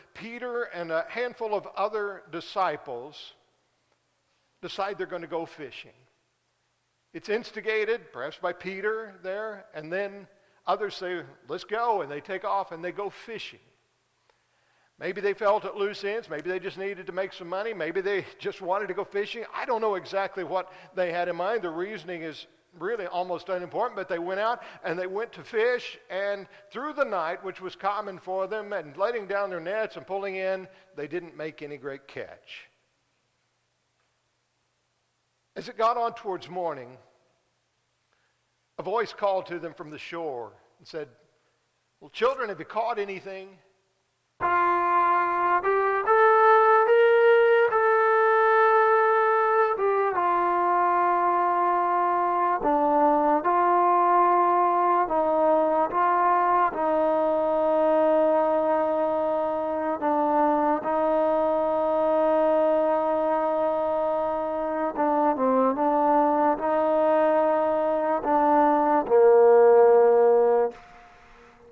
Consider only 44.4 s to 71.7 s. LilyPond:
\new Staff \with { instrumentName = "trombone" } { \time 4/4 \tempo 4 = 73 f'4. g'8 a'4 ais'4 | a'2~ a'8 g'8 f'4~ | f'2 d'4 f'4~ | f'4 dis'4 f'4 dis'4~ |
dis'2. d'4 | dis'1~ | dis'4 d'8 c'8 d'4 dis'4~ | dis'4 d'4 ais2 | }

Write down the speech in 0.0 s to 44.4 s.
Peter and a handful of other disciples decide they're going to go fishing. It's instigated, perhaps by Peter there, and then others say, let's go, and they take off and they go fishing. Maybe they felt at loose ends. Maybe they just needed to make some money. Maybe they just wanted to go fishing. I don't know exactly what they had in mind. The reasoning is really almost unimportant, but they went out and they went to fish, and through the night, which was common for them, and letting down their nets and pulling in, they didn't make any great catch. As it got on towards morning, a voice called to them from the shore and said, Well, children, have you caught anything?